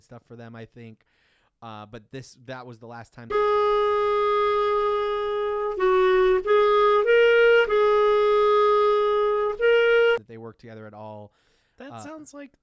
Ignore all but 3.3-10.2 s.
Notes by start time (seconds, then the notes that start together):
3.30 G#4
5.77 F#4
6.44 G#4
7.04 A#4
7.67 G#4
9.58 A#4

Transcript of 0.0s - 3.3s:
stuff for them, I think. Uh, but this that was the last time